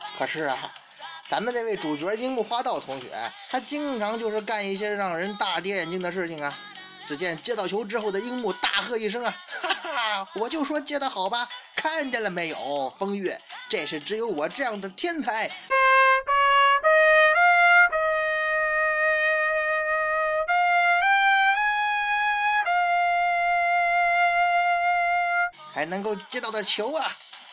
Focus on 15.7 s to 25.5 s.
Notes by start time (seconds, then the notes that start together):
15.70 C5
16.27 C#5
16.83 D#5
17.34 F5
17.91 D#5
20.47 F5
21.01 G5
21.55 G#5
22.65 F5